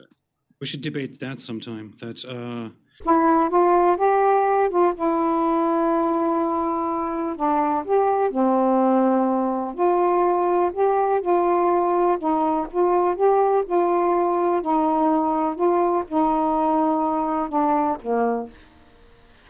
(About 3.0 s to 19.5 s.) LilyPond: \new Staff \with { instrumentName = "saxophone" } { \time 4/4 \tempo 4 = 124 e'4 f'4 g'4. f'8 | e'1~ | e'4 d'4 g'4 c'4~ | c'2 f'2 |
g'4 f'2 dis'4 | f'4 g'4 f'2 | dis'2 f'4 dis'4~ | dis'2 d'4 ais4 | }